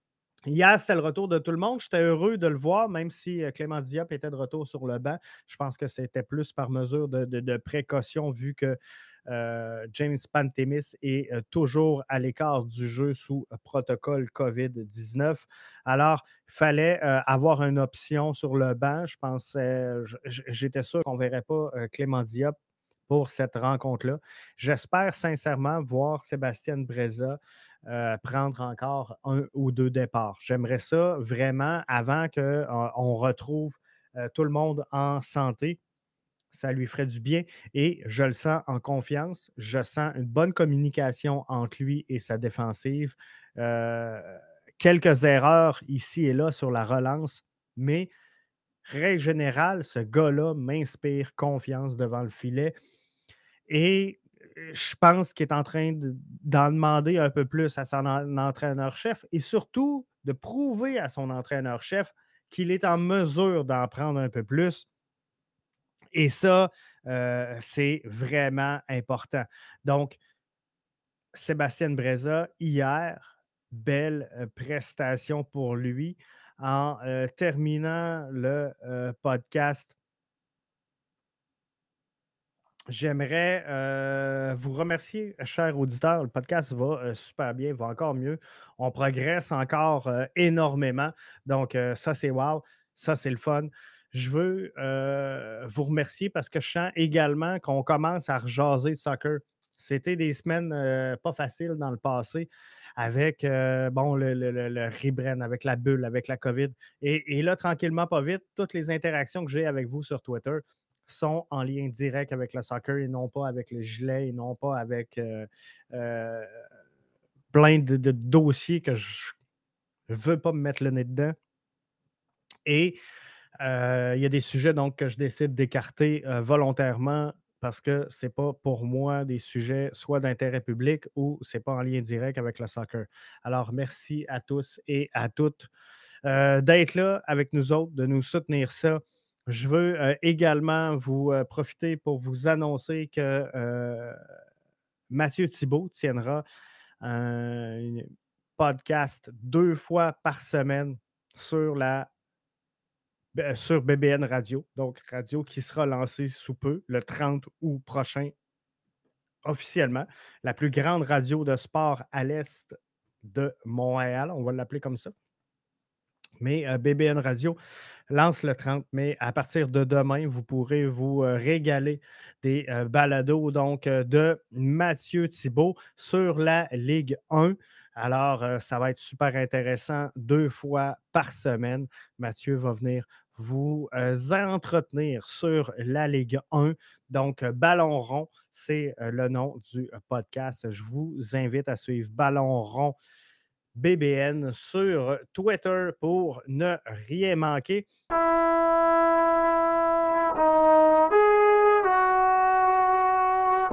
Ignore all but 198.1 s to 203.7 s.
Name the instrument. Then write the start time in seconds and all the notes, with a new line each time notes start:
trombone
198.10 E4
200.36 D#4
201.10 G#4
201.83 F#4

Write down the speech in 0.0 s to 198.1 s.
Hier, c'était le retour de tout le monde. J'étais heureux de le voir, même si Clément Diop était de retour sur le banc. Je pense que c'était plus par mesure de précaution vu que euh, James Pantemis est euh, toujours à l'écart du jeu sous euh, protocole COVID-19. Alors, il fallait avoir une option sur le banc. Je pensais, j'étais sûr qu'on ne verrait pas Clément Diop pour cette rencontre-là. J'espère sincèrement voir Sébastien Breza prendre encore un ou deux départs. J'aimerais ça vraiment avant qu'on retrouve tout le monde en santé ça lui ferait du bien et je le sens en confiance. Je sens une bonne communication entre lui et sa défensive. Euh, quelques erreurs ici et là sur la relance, mais règle générale, ce gars-là m'inspire confiance devant le filet. Et je pense qu'il est en train d'en demander un peu plus à son entraîneur-chef et surtout de prouver à son entraîneur-chef qu'il est en mesure d'en prendre un peu plus et ça, euh, c'est vraiment important. Donc, Sébastien Breza, hier, belle euh, prestation pour lui. En euh, terminant le podcast, J'aimerais vous remercier, chers auditeurs. Le podcast va super bien, va encore mieux. On progresse encore énormément. Donc, ça, c'est wow. Ça, c'est le fun je veux euh, vous remercier parce que je sens également qu'on commence à rejaser de soccer. C'était des semaines euh, pas faciles dans le passé avec euh, bon, le, le, avec la bulle, avec la COVID. Et, là, tranquillement, pas vite, toutes les interactions que j'ai avec vous sur Twitter sont en lien direct avec le soccer et non pas avec le gilet et non pas avec plein de, dossiers que je ne veux pas me mettre le nez dedans. Et euh, il y a des sujets donc, que je décide d'écarter euh, volontairement parce que ce n'est pas pour moi des sujets soit d'intérêt public ou ce n'est pas en lien direct avec le soccer. Alors, merci à tous et à toutes euh, d'être là avec nous autres, de nous soutenir ça. Je veux également vous profiter pour vous annoncer que Mathieu Thibault tiendra un podcast deux fois par semaine sur la sur BBN Radio, donc radio qui sera lancée sous peu, le 30 août prochain, officiellement. La plus grande radio de sport à l'est de Montréal, on va l'appeler comme ça. Mais euh, BBN Radio lance le 30 mai. À partir de demain, vous pourrez vous euh, régaler des euh, balados donc, de Mathieu Thibault sur la Ligue 1. Alors, ça va être super intéressant deux fois par semaine. Mathieu va venir vous entretenir sur la Ligue 1. Donc, Ballon rond, c'est le nom du podcast. Je vous invite à suivre Ballon rond BBN sur Twitter pour ne rien manquer.